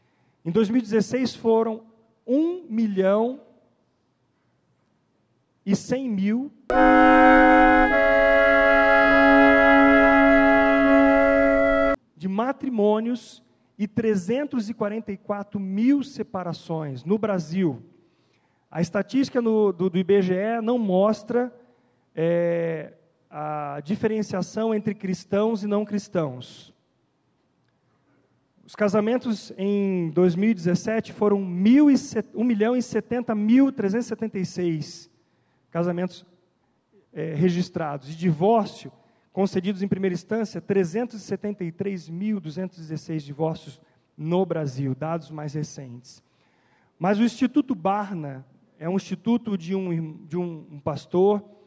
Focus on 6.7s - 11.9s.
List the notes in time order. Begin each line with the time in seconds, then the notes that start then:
6.70 C4 D#4 G#4 F#5
7.89 C#4 E5
9.08 C#3
10.82 C#4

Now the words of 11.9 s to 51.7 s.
de matrimônios e 344 mil separações no Brasil. A estatística no, do, do, IBGE não mostra é, a diferenciação entre cristãos e não cristãos. Os casamentos em 2017 foram 1 milhão e 70 mil 376 casamentos é, registrados. E divórcio, concedidos em primeira instância, 373.216 divórcios no Brasil, dados mais recentes. Mas o Instituto Barna, é um instituto de um, de um, um pastor,